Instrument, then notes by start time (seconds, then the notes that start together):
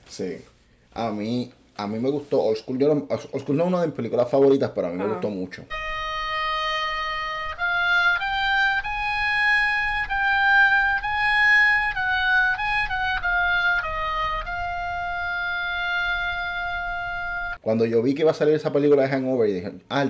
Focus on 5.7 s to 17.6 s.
oboe
5.70 D#5
7.58 F5
8.19 G5
8.83 G#5
10.08 G5
11.02 G#5
11.95 F#5
12.58 G#5
12.89 F#5
13.22 F5
13.82 D#5
14.45 F5